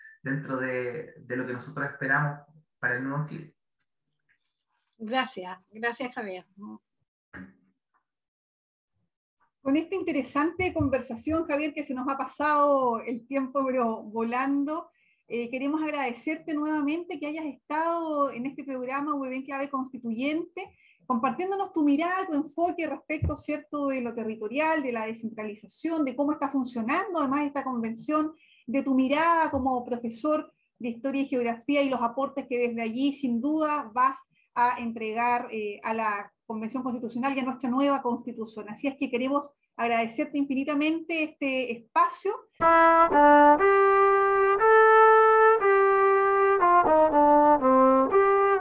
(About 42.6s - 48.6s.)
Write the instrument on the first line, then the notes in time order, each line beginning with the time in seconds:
trombone
42.60 E4
43.13 D4
43.58 G4
44.59 A4
45.60 G4
46.60 F4
46.86 D#4
47.11 D4
47.59 C4
48.11 G4